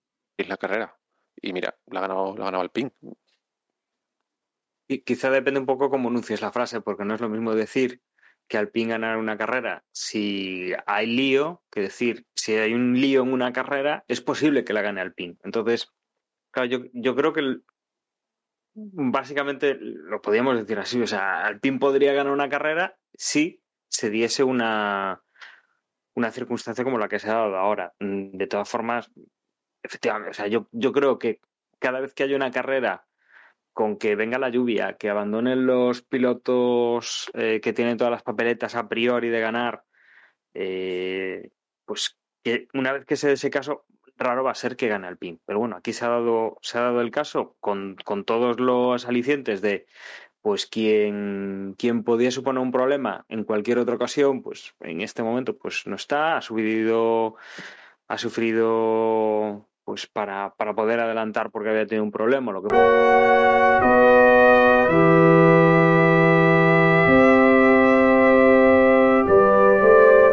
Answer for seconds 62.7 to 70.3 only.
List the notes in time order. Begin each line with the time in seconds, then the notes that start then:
62.70 A#3 F#4 C#5 F#5
63.81 B3 B4 D#5
64.87 E3 G4 E5
67.06 C4 C5
69.27 G3 B4 D5
69.79 A3 C5